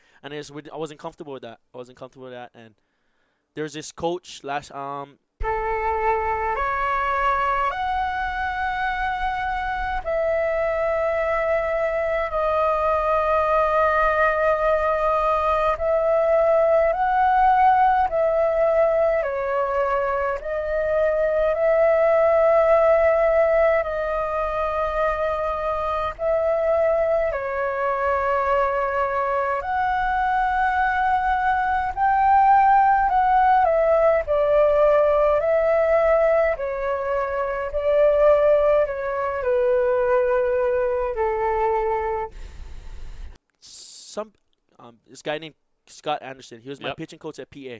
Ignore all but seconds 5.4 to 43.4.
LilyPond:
\new Staff \with { instrumentName = "flute" } { \time 4/4 \tempo 4 = 52 a'4 cis''4 fis''2 | e''2 dis''2~ | dis''4 e''4 fis''4 e''4 | cis''4 dis''4 e''2 |
dis''2 e''4 cis''4~ | cis''4 fis''2 g''4 | fis''8 e''8 d''4 e''4 cis''4 | d''4 cis''8 b'4. a'4 | }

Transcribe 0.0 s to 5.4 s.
And I, just, I wasn't comfortable with that. I wasn't comfortable with that. And there's this coach last um